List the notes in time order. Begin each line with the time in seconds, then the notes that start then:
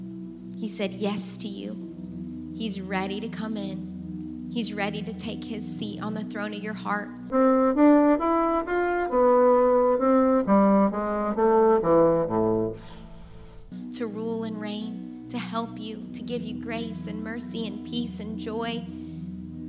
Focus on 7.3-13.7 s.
7.30 C4
7.74 D4
8.19 E4
8.66 F4
9.09 B3
9.98 C4
10.46 G3
10.90 G#3
11.35 A3
11.82 E3
12.26 A2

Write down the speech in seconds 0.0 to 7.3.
He said yes to you. He's ready to come in. He's ready to take his seat on the throne of your heart